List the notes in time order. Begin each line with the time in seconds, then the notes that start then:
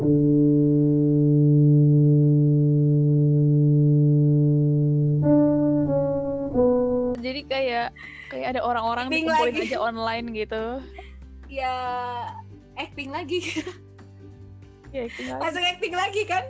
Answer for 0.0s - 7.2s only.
0.00 D3
5.22 D4
5.85 C#4
6.53 B3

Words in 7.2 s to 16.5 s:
jadi kayak kayak ada orang-orang dikumpulin lagi. aja online gitu. Ya acting lagi. Ya acting lagi. acting lagi kan?